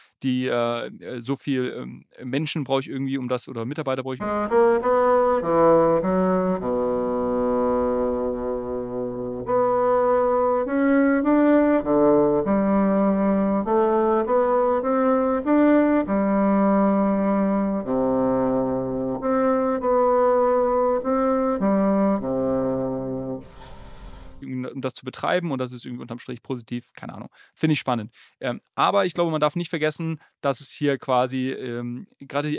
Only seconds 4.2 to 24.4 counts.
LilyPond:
\new Staff \with { instrumentName = "bassoon" } { \time 4/4 \tempo 4 = 100 gis8 ais8 b4 e4 fis4 | b,1~ | b,8. b2 cis'4 d'16~ | d'8. d4 g2 a16~ |
a8. b4 c'4 d'4 g16~ | g2~ g8. c4~ c16~ | c4 c'4 b2 | c'4 g4 c2 | }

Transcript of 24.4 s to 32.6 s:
irgendwie, um das zu betreiben und das ist irgendwie unterm Strich positiv, keine Ahnung. Finde ich spannend. Ähm, aber ich glaube, man darf nicht vergessen, dass es hier quasi ähm, gerade die